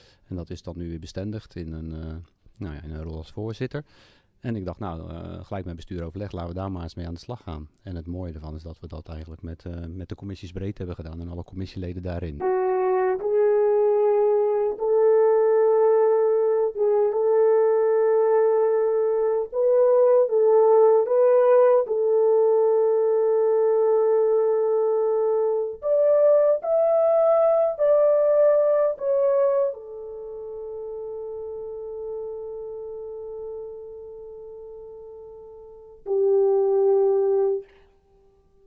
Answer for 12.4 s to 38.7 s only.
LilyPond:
\new Staff \with { instrumentName = "horn" } { \time 4/4 \tempo 4 = 76 fis'4 gis'2 a'4~ | a'4. gis'8 a'2~ | a'4 b'4 a'4 b'4 | a'1~ |
a'4 d''4 e''4. d''8~ | d''4 cis''4 a'2~ | a'1~ | a'2 g'2 | }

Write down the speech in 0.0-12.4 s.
En dat is dan nu weer bestendigd in een, eh, nou ja, in een rol als voorzitter. En ik dacht, nou, eh, gelijk met bestuur overleg, laten we daar maar eens mee aan de slag gaan. En het mooie ervan is dat we dat eigenlijk met, met de commissies breed hebben gedaan en alle commissieleden daarin.